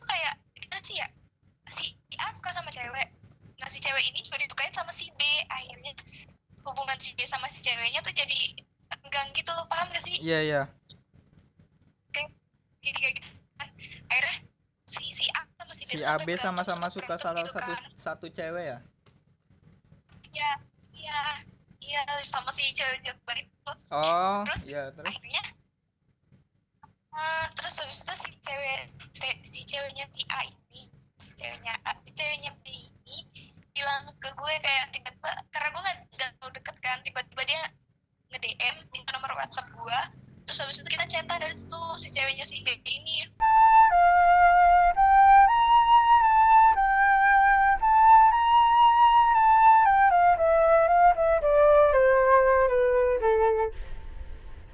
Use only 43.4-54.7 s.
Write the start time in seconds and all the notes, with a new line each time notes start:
43.40 A5
43.90 F5
44.95 G5
45.47 A#5
46.22 A5
46.75 G5
47.81 A5
48.31 A#5
49.34 A5
49.85 G5
50.10 F5
50.37 E5
50.87 F5
51.15 E5
51.41 D5
51.93 C5
52.68 B4
53.20 A4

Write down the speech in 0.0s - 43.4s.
kayak gimana sih ya si A suka sama cewek nah si cewek ini juga disukain sama si B akhirnya hubungan si B sama si ceweknya tuh jadi enggang gitu loh paham gak sih? Iya iya. kayak jadi kayak gitu kan akhirnya si si A sama si B si tuh A sampai B berantem, sama-sama suka salah gitu satu kan. satu cewek ya iya iya iya sama si cewek jakbar itu oh Terus? iya terus akhirnya eh, terus habis itu si cewek ce- si ceweknya si A ini si ceweknya A si ceweknya B ini bilang ke gue kayak tiba-tiba karena gue nggak nggak deket kan tiba-tiba dia nge DM minta nomor WhatsApp gue terus habis itu kita chatan dari situ si ceweknya si B ini